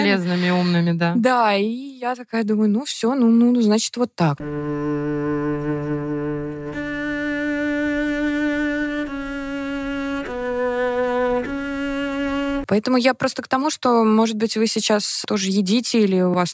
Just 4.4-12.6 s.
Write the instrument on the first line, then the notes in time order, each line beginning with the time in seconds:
cello
4.40 D3
6.73 D4
9.07 C#4
10.26 B3
11.45 C#4